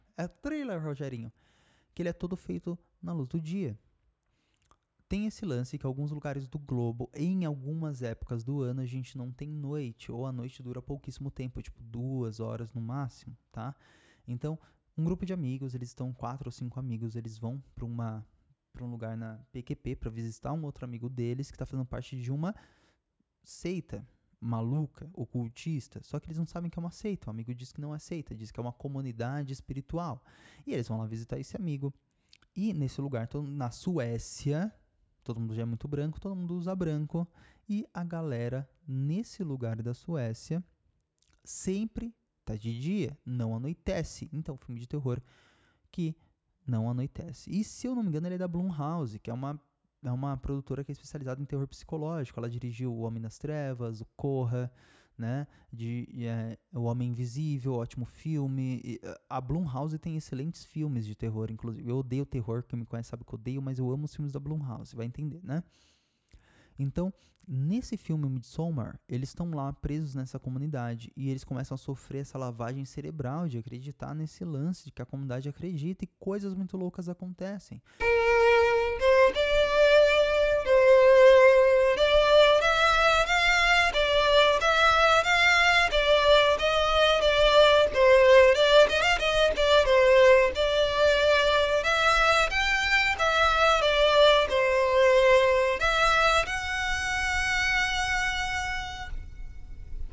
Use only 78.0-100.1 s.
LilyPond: \new Staff \with { instrumentName = "violin" } { \time 4/4 \tempo 4 = 91 ais'4. c''8 d''2 | c''2 d''4 e''4 | f''4 d''4 e''4 f''4 | d''4 dis''4 d''4 c''4 |
d''8 dis''16 f''16 dis''8 d''8 c''4 d''4~ | d''4 e''4 g''4 e''4 | d''4 c''2 e''4 | fis''1 | }